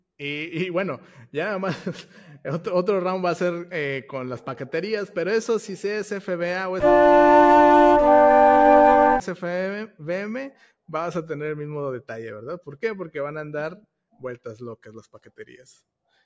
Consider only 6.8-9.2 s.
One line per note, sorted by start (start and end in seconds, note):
6.80 7.99 D4
6.80 7.97 F4
6.80 9.20 D5
6.80 8.02 A5
7.97 9.19 B3
7.97 9.17 D4
8.04 9.20 G5